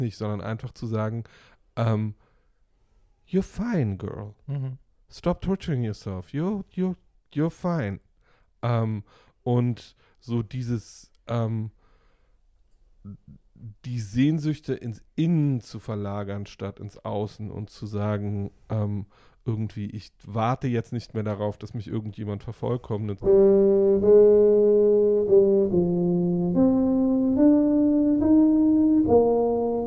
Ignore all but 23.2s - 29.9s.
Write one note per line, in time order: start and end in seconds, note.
23.23 24.01 G3
24.01 25.26 G#3
25.28 25.69 G3
25.71 26.54 F3
26.54 27.36 C4
27.36 28.20 D4
28.20 29.04 D#4
29.07 29.87 A#3